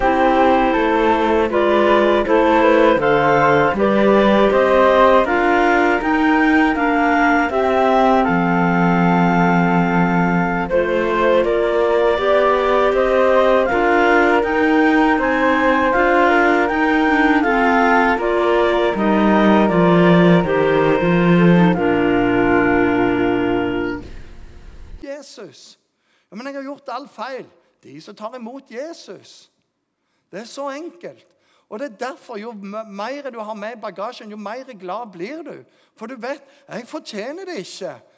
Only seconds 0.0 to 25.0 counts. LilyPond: <<
  \new Staff \with { instrumentName = "clarinet" } { \time 4/4 \tempo 4 = 80 c''2 d''4 c''4 | f''4 d''4 dis''4 f''4 | g''4 f''4 e''4 f''4~ | f''2~ f''16 c''4 d''8.~ |
d''4~ d''16 dis''4 f''4 g''8.~ | g''16 gis''4 f''4 g''4 f''8.~ | f''16 d''4 dis''4 d''4 c''8.~ | c''4 ais'2. | }
  \new Staff \with { instrumentName = "flute" } { \time 4/4 g'4 a'4 b'4 a'8 b'8 | c''4 b'4 c''4 ais'4~ | ais'2 g'4 a'4~ | a'2~ a'16 c''4 ais'8.~ |
ais'16 d''4 c''4 ais'4.~ ais'16~ | ais'16 c''4. ais'4. a'8.~ | a'16 ais'2.~ ais'8.~ | ais'8 a'8 f'2. | }
  \new Staff \with { instrumentName = "clarinet" } { \time 4/4 e'2 f'4 e'4 | a'4 g'2 f'4 | dis'4 d'4 c'2~ | c'2~ c'16 f'4.~ f'16~ |
f'16 g'2 f'4 dis'8.~ | dis'4~ dis'16 f'4 dis'8 d'8 c'8.~ | c'16 f'4 dis'4 f'4 g'8. | f'8. dis'16 d'2. | }
  \new Staff \with { instrumentName = "cello" } { \time 4/4 c'4 a4 gis4 a4 | d4 g4 c'4 d'4 | dis'4 ais4 c'4 f4~ | f2~ f16 a4 ais8.~ |
ais16 b4 c'4 d'4 dis'8.~ | dis'16 c'4 d'4 dis'4 f'8.~ | f'16 ais4 g4 f4 dis8. | f4 ais,2. | }
>>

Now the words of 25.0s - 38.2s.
Jesus. Ja, Men jeg har gjort alt feil de som tar imot Jesus. Det er så enkelt. Og det er derfor Jo mer du har med i bagasjen, jo mer glad blir du. For du vet 'Jeg fortjener det ikke'.